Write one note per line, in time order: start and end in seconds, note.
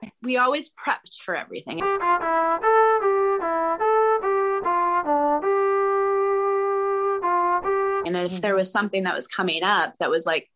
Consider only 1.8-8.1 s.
1.80 2.00 G4
2.00 2.20 F4
2.21 2.61 E4
2.62 3.01 A4
3.01 3.41 G4
3.41 3.79 E4
3.79 4.19 A4
4.22 4.62 G4
4.64 5.04 F4
5.04 5.42 D4
5.42 7.22 G4
7.22 7.62 F4
7.64 8.04 G4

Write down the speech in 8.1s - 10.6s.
And if Mhm. there was something that was coming up that was like,